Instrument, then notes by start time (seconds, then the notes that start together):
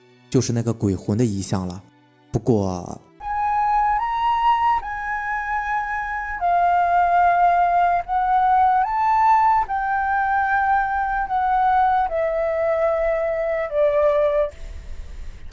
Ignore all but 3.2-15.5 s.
flute
3.20 G#5
3.99 A#5
4.81 G#5
6.40 F5
8.05 F#5
8.83 A5
9.67 G5
11.27 F#5
12.09 E5
13.69 D5